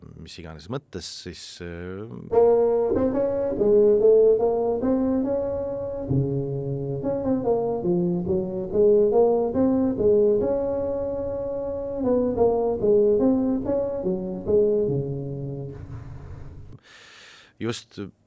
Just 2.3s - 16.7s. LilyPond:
\new Staff \with { instrumentName = "tuba" } { \time 4/4 \tempo 4 = 143 ais4. c'8 cis'4 gis4 | a4 ais4 c'4 cis'4~ | cis'4 cis2~ cis16 cis'8 c'16~ | c'16 ais4 f4 fis4 gis8.~ |
gis16 ais4 c'4 gis4 cis'8.~ | cis'2.~ cis'16 b8. | ais4 gis4 c'4 cis'4 | fis4 gis4 cis2 | }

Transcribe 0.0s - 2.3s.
mis iganes mõttes, siis